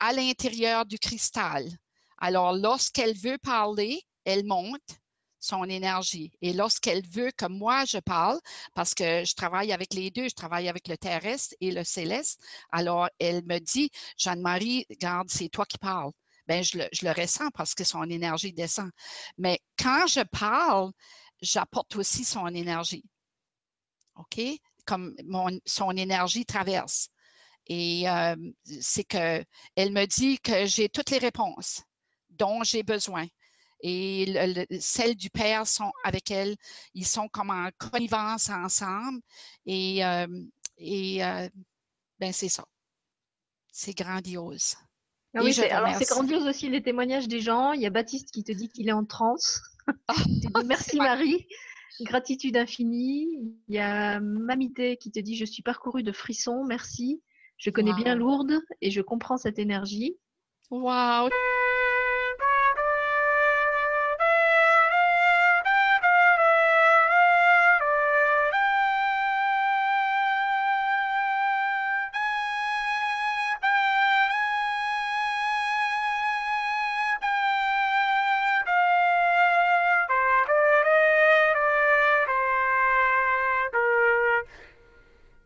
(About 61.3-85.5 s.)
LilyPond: \new Staff \with { instrumentName = "trumpet" } { \time 4/4 \tempo 4 = 83 b'4. cis''8 d''2 | e''4 f''4 g''8 f''8 e''4 | f''4 d''4 g''2~ | g''2. gis''4~ |
gis''4 g''4 gis''2~ | gis''2 g''2 | f''2 c''8 d''8 dis''4 | d''4 c''2 ais'4 | }